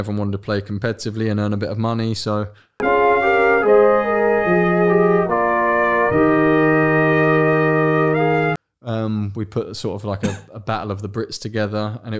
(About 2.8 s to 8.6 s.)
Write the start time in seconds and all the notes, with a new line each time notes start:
2.80 C#4 F4 G#4 F5
3.21 G4 A#4
3.61 G#3 G#4 C5 D#5
4.04 A#4
4.44 F3 G#4
4.88 G4
5.25 A#3 F4 A#4 D5
6.10 D#3 G4 D#5
8.14 G#4 F5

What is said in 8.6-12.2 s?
um, we put sort of like a, a battle of the Brits together, and it